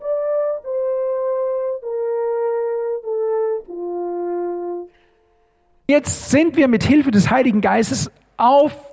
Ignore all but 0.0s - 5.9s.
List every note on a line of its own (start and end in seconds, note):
0.00 0.61 D5
0.64 1.82 C5
1.82 3.03 A#4
3.03 3.63 A4
3.68 4.89 F4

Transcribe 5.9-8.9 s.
jetzt sind wir mit Hilfe des Heiligen Geistes auf